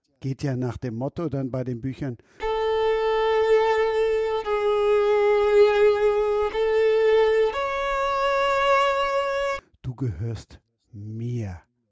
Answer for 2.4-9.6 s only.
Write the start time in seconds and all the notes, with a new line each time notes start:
2.40 A4
4.43 G#4
6.52 A4
7.53 C#5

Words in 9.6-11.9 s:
du gehörst mir.